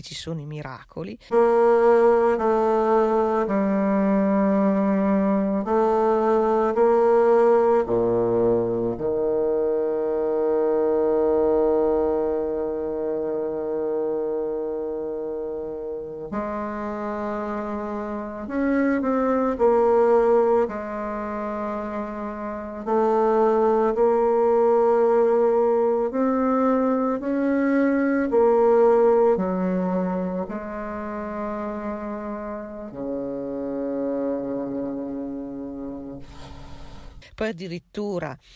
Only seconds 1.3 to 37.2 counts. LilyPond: \new Staff \with { instrumentName = "bassoon" } { \time 4/4 \tempo 4 = 55 ais4 a4 g2 | a4 ais4 ais,4 dis4~ | dis1~ | dis4.~ dis16 gis2 cis'16~ |
cis'16 c'8 ais4 gis2 a16~ | a8. ais2 c'4 cis'16~ | cis'8. ais4 fis4 gis4~ gis16~ | gis4 cis2. | }